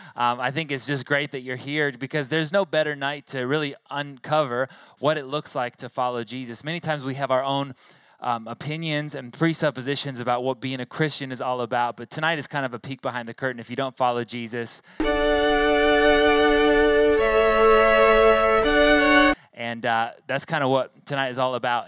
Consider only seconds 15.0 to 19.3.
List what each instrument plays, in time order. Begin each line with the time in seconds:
15.00 cello D4, viola A4, violin D5 F#5
17.17 cello A3, violin C#5 E5
18.63 cello D4, violin D5 F#5
18.98 violin C#5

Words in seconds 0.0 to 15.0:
Um, I think it's just great that you're here because there's no better night to really uncover what it looks like to follow Jesus. Many times we have our own um, opinions and presuppositions about what being a Christian is all about, but tonight is kind of a peek behind the curtain if you don't follow Jesus,